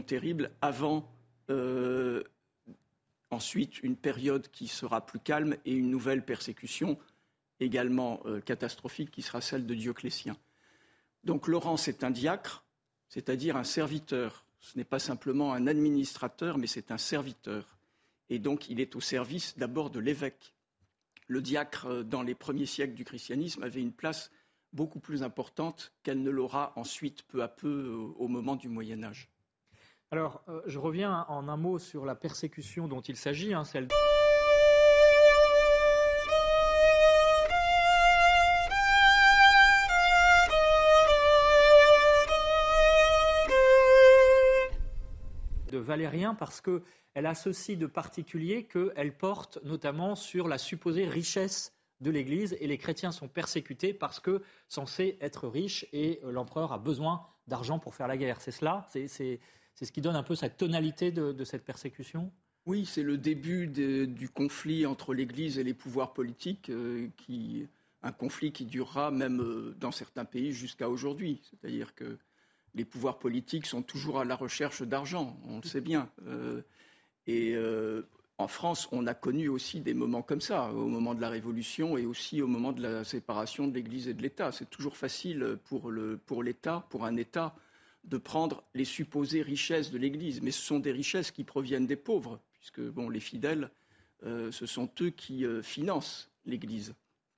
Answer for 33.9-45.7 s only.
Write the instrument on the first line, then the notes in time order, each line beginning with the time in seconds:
violin
33.90 D5
36.28 D#5
37.49 F5
38.69 G5
39.88 F5
40.49 D#5
41.07 D5
42.27 D#5
43.49 C5